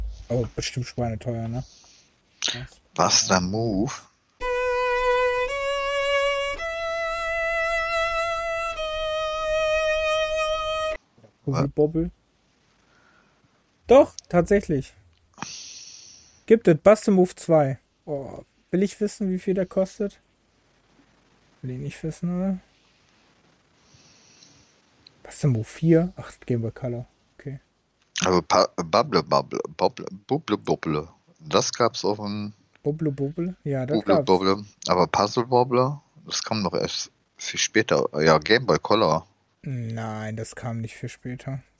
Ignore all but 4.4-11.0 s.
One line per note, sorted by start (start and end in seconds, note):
4.40 5.48 B4
5.48 6.57 C#5
6.58 8.76 E5
8.76 10.94 D#5